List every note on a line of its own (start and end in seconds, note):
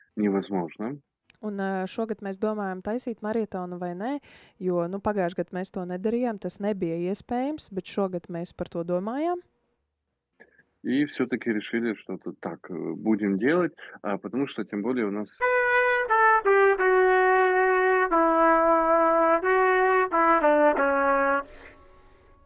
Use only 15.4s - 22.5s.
15.40 16.07 B4
16.09 16.42 A4
16.45 16.78 G4
16.78 18.11 F#4
18.11 19.42 E4
19.42 20.08 F#4
20.12 20.42 E4
20.42 20.75 D4
20.77 21.44 C#4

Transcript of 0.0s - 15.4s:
невозможно. Un šogad mēs domājam taisīt maratonu vai nē, jo nu, pagājušajā gadā mēs to nedarījām, tas nebija iespējams, bet šogad mēs par to domājām. И все-таки решили, что -то так будем делать, а, потому что тем более у нас